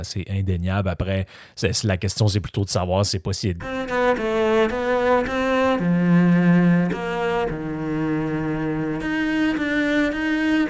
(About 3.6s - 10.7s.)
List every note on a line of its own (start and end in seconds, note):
3.62 3.88 C4
3.88 4.16 B3
4.17 4.70 A3
4.70 5.25 B3
5.27 5.79 C4
5.79 6.90 F3
6.92 7.47 A#3
7.50 9.00 D#3
9.00 9.56 D#4
9.57 10.12 D4
10.12 10.68 D#4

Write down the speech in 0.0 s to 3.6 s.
assez indéniable. Après, la question, c'est plutôt de savoir, c'est pas si elle